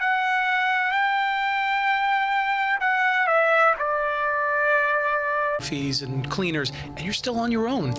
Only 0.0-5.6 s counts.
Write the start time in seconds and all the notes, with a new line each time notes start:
0.00 F#5
0.91 G5
2.80 F#5
3.27 E5
3.78 D5